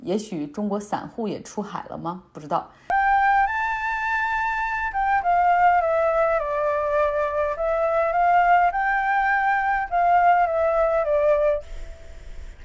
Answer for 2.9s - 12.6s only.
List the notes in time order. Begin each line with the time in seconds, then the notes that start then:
2.90 G5
3.46 A5
4.93 G5
5.23 F5
5.81 E5
6.39 D5
7.56 E5
8.12 F5
8.71 G5
9.90 F5
10.46 E5
11.04 D5